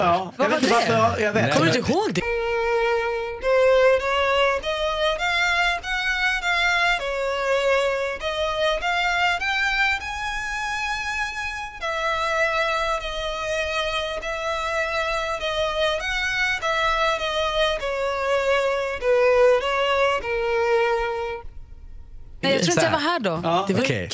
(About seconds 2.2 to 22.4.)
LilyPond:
\new Staff \with { instrumentName = "violin" } { \time 4/4 \tempo 4 = 100 ais'2 c''4 cis''4 | dis''4 f''4 fis''4 f''4 | cis''2 dis''4 f''4 | g''4 gis''2. |
e''2 dis''2 | e''2 dis''4 fis''4 | e''4 dis''4 cis''2 | b'4 cis''4 ais'2 | }